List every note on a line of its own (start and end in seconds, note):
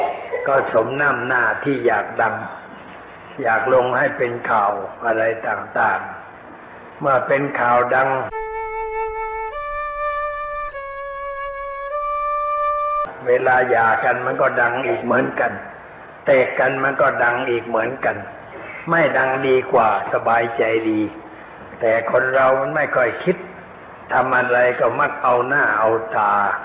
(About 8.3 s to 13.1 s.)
8.31 9.51 A4
9.51 10.71 D5
10.72 11.90 C#5
11.90 13.05 D5